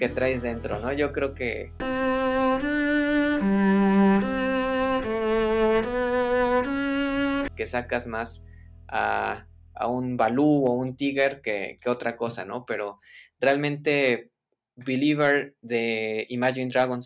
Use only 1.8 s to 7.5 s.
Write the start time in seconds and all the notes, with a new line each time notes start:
1.80 C4
2.60 D4
3.40 G3
4.21 C4
5.03 A3
5.83 B3
6.64 C#4